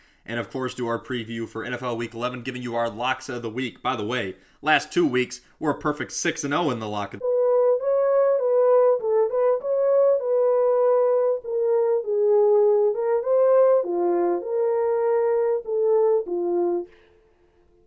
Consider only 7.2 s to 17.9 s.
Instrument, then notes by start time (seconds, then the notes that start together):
horn
7.20 B4
7.80 C#5
8.39 B4
9.00 A4
9.30 B4
9.60 C#5
10.19 B4
11.44 A#4
12.03 G#4
12.94 A#4
13.23 C5
13.83 F4
14.41 A#4
15.64 A4
16.26 F4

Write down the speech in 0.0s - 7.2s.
and, of course, do our preview for NFL Week 11, giving you our locks of the week. By the way, last two weeks, we're a perfect 6 0 in the lock of